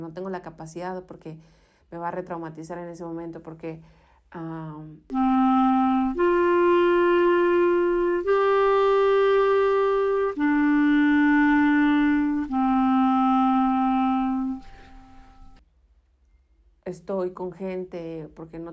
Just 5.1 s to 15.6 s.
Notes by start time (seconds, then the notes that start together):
5.10 C4
6.15 F4
8.23 G4
10.36 D4
12.48 C4